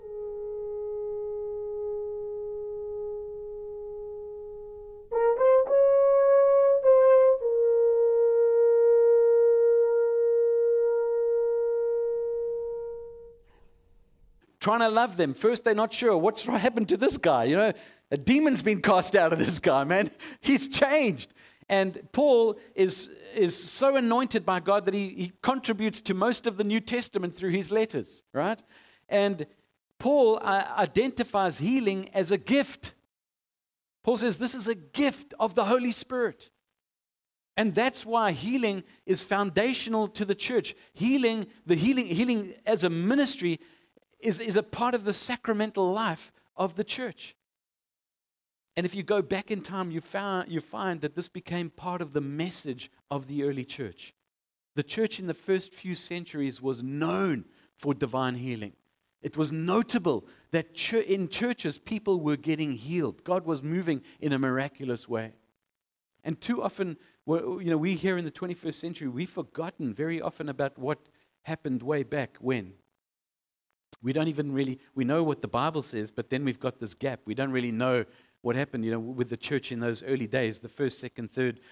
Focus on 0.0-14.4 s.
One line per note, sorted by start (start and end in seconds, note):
0.00 5.10 G#4
5.11 5.37 A#4
5.37 5.66 C5
5.67 6.82 C#5
6.82 7.41 C5
7.41 13.38 A#4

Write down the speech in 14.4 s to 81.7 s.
trying to love them. First, they're not sure what's happened to this guy. You know, a demon's been cast out of this guy, man. He's changed. And Paul is, is so anointed by God that he, he contributes to most of the New Testament through his letters, right? And Paul uh, identifies healing as a gift. Paul says this is a gift of the Holy Spirit. And that's why healing is foundational to the church. Healing, the healing, healing as a ministry is, is a part of the sacramental life of the church. And if you go back in time, you, found, you find that this became part of the message of the early church. The church in the first few centuries was known for divine healing. It was notable that in churches people were getting healed. God was moving in a miraculous way. And too often, you know, we here in the 21st century, we've forgotten very often about what happened way back when. We don't even really, we know what the Bible says, but then we've got this gap. We don't really know what happened, you know, with the church in those early days, the first, second, third,